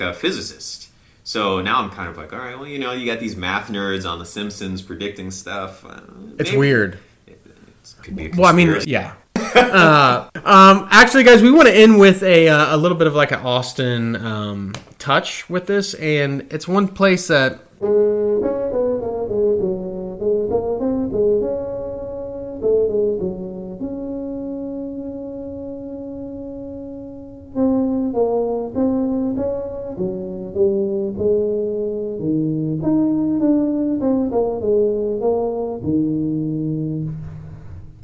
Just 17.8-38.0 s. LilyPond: \new Staff \with { instrumentName = "tuba" } { \time 4/4 \tempo 4 = 100 gis4 cis'8 b8 ais8 gis8 fis4 | gis8 ais8 c'8 gis8 cis'2 | a8 gis8 fis4 cis'2~ | cis'1~ |
cis'16 c'4 ais4 c'4 cis'8.~ | cis'16 fis4 g4 gis4.~ gis16 | dis4 dis'4 d'4 c'8 ais8 | gis4 ais4 dis2 | }